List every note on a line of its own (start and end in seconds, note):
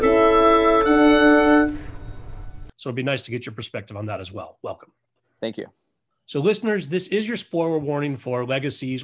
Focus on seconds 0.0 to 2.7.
0.00 0.85 C#4
0.00 0.84 E4
0.00 1.67 A4
0.00 0.85 E5
0.85 1.69 D4
0.85 1.70 D4
0.85 1.68 F#5